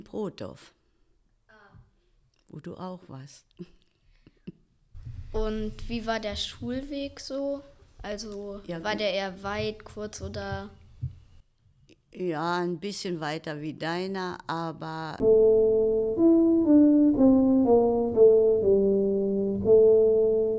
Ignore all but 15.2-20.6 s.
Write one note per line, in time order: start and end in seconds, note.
15.20 16.16 A3
16.16 16.64 E4
16.64 17.13 D4
17.17 17.64 C4
17.64 18.13 A#3
18.14 18.62 A3
18.62 19.60 G3
19.64 20.59 A3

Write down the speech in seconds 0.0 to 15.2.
Brotdorf. Ah. Wo du auch warst. Und wie war der Schulweg so? Also ja, war der eher weit, kurz oder? Ja, ein bisschen weiter wie deiner, aber